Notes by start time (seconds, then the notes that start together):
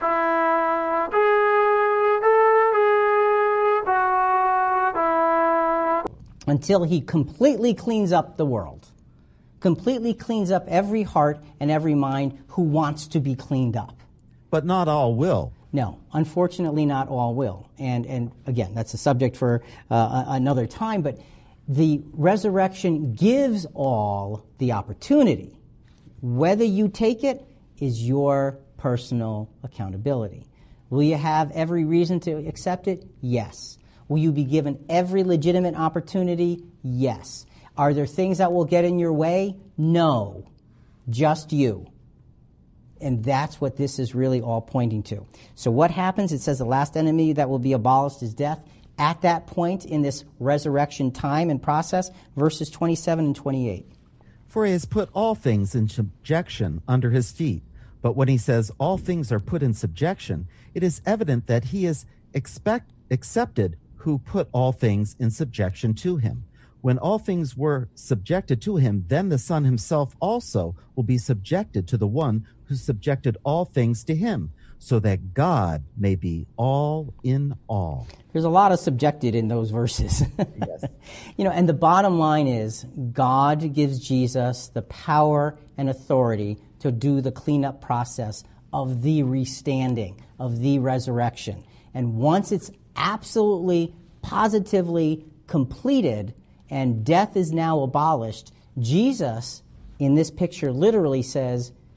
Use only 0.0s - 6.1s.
0.01 E4
1.12 G#4
2.22 A4
2.72 G#4
3.85 F#4
4.94 E4